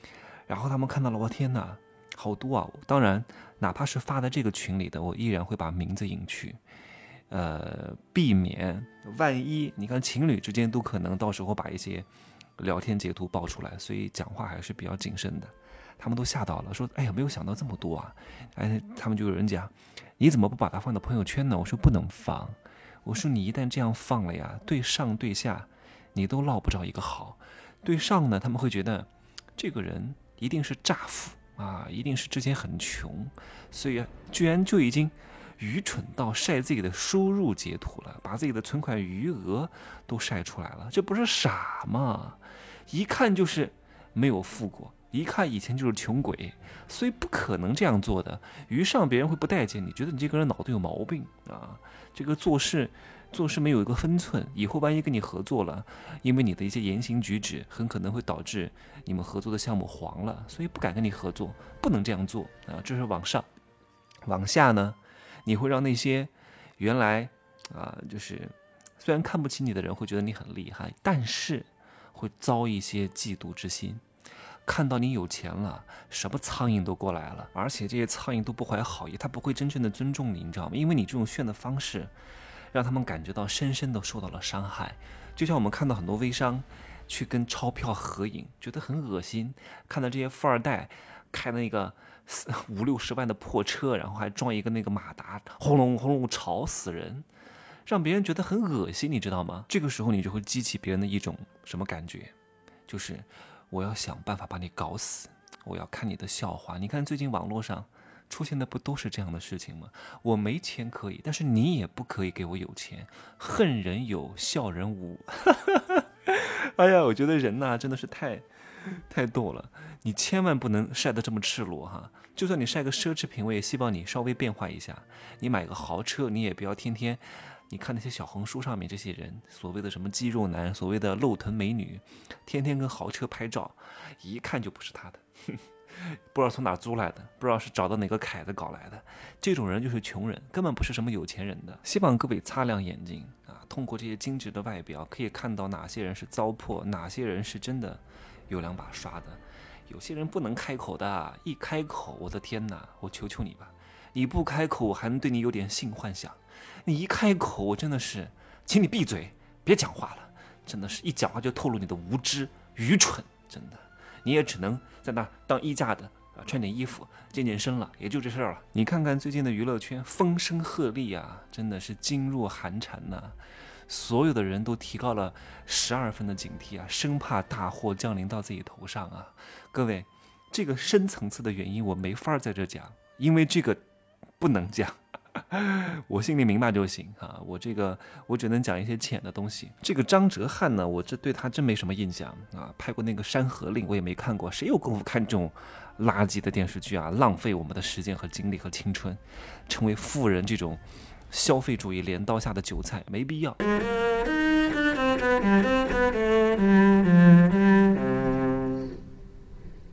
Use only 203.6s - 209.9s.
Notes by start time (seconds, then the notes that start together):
203.60 G#3
203.80 A#3
204.25 D#4
204.73 D4
204.96 C4
205.20 B3
205.42 G3
205.63 C4
205.92 B3
206.13 A3
206.57 G3
207.04 F3
207.50 G3
207.95 C3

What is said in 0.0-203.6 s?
然后他们看到了，我天哪，好多啊！当然，哪怕是发在这个群里的，我依然会把名字隐去，呃，避免万一你看情侣之间都可能到时候把一些聊天截图爆出来，所以讲话还是比较谨慎的。他们都吓到了，说：“哎呀，没有想到这么多啊！”哎，他们就有人讲：“你怎么不把它放到朋友圈呢？”我说：“不能放。”我说：“你一旦这样放了呀，对上对下，你都落不着一个好。对上呢，他们会觉得这个人一定是诈富啊，一定是之前很穷，所以居然就已经愚蠢到晒自己的收入截图了，把自己的存款余额都晒出来了。这不是傻吗？一看就是没有富过。”一看以前就是穷鬼，所以不可能这样做的。于上别人会不待见你，觉得你这个人脑子有毛病啊，这个做事做事没有一个分寸。以后万一跟你合作了，因为你的一些言行举止，很可能会导致你们合作的项目黄了，所以不敢跟你合作，不能这样做啊。这是往上，往下呢，你会让那些原来啊，就是虽然看不起你的人会觉得你很厉害，但是会遭一些嫉妒之心。看到你有钱了，什么苍蝇都过来了，而且这些苍蝇都不怀好意，他不会真正的尊重你，你知道吗？因为你这种炫的方式，让他们感觉到深深的受到了伤害。就像我们看到很多微商去跟钞票合影，觉得很恶心；看到这些富二代开那个五六十万的破车，然后还装一个那个马达，轰隆轰隆吵死人，让别人觉得很恶心，你知道吗？这个时候你就会激起别人的一种什么感觉，就是。我要想办法把你搞死，我要看你的笑话。你看最近网络上出现的不都是这样的事情吗？我没钱可以，但是你也不可以给我有钱。恨人有，笑人无。哎呀，我觉得人呐真的是太太逗了。你千万不能晒得这么赤裸哈。就算你晒个奢侈品，我也希望你稍微变化一下。你买个豪车，你也不要天天。你看那些小红书上面这些人，所谓的什么肌肉男，所谓的露臀美女，天天跟豪车拍照，一看就不是他的，不知道从哪租来的，不知道是找到哪个凯子搞来的。这种人就是穷人，根本不是什么有钱人的。希望各位擦亮眼睛啊，通过这些精致的外表，可以看到哪些人是糟粕，哪些人是真的有两把刷的。有些人不能开口的，一开口，我的天哪，我求求你吧。你不开口，我还能对你有点性幻想；你一开口，我真的是，请你闭嘴，别讲话了。真的是一讲话就透露你的无知、愚蠢。真的，你也只能在那当衣架的啊，穿点衣服、健健身了，也就这事儿了。你看看最近的娱乐圈风声鹤唳啊，真的是噤若寒蝉呐。所有的人都提高了十二分的警惕啊，生怕大祸降临到自己头上啊。各位，这个深层次的原因我没法在这讲，因为这个。不能讲，我心里明白就行啊。我这个我只能讲一些浅的东西。这个张哲瀚呢，我这对他真没什么印象啊。拍过那个《山河令》，我也没看过。谁有功夫看这种垃圾的电视剧啊？浪费我们的时间和精力和青春，成为富人这种消费主义镰刀下的韭菜，没必要。